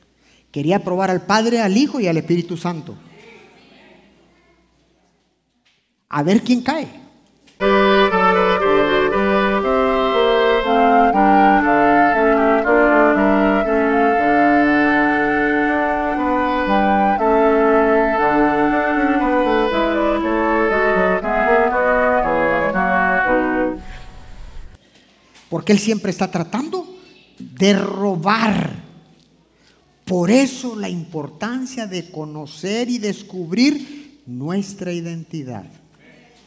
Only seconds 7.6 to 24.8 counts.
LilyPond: <<
  \new Staff \with { instrumentName = "flute" } { \time 4/4 \tempo 4 = 119 d''1 | e''2 f''4 g''4 | f''4 e''4 d''4 e''4~ | e''8 f''4. fis''2~ |
fis''2 g''4 e''4~ | e''4 fis''2. | e''8 d''8 cis''4 dis''4 e''4 | dis''4 cis''2 b'4 | }
  \new Staff \with { instrumentName = "oboe" } { \time 4/4 b'4 a'8 b'8 c''4 b'4 | c''2. ais'4 | a'4. g'8 f'4 ais'4 | a'1~ |
a'4 b'2 a'4~ | a'2. b'4~ | b'4 a'2 gis'4 | fis'4 gis'4 fis'2 | }
  \new Staff \with { instrumentName = "clarinet" } { \time 4/4 g'4 a'4 g'8 fis'8 g'4~ | g'2 c'4 d'4~ | d'4 cis'4 d'2 | cis'4 d'2.~ |
d'2. cis'4~ | cis'4 d'2. | e'2 fis'4 b4~ | b4. ais16 gis16 ais4 dis'4 | }
  \new Staff \with { instrumentName = "bassoon" } { \time 4/4 g4 fis4 d4 g4 | c'4 ais4 a4 g4 | d4 a4 ais8 a8 g4 | a4 d2. |
d'4 b4 g4 a4~ | a4 d4 d'8 cis'8 b8 a8 | gis4 a4 gis8 fis8 gis8 ais8 | b4 e4 fis4 b,4 | }
>>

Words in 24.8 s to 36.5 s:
Porque Él siempre está tratando de robar. Por eso la importancia de conocer y descubrir nuestra identidad.